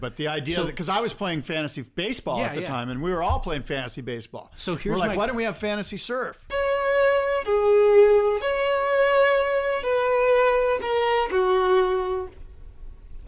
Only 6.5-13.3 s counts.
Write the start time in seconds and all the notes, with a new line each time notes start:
6.50 C#5
7.44 G#4
8.41 C#5
9.83 B4
10.81 A#4
11.30 F#4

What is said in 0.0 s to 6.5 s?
But the idea So- because I was playing fantasy baseball Yeah, at the yeah. time, and we were all playing fantasy baseball. So here's we're like, my- why don't we have fantasy surf?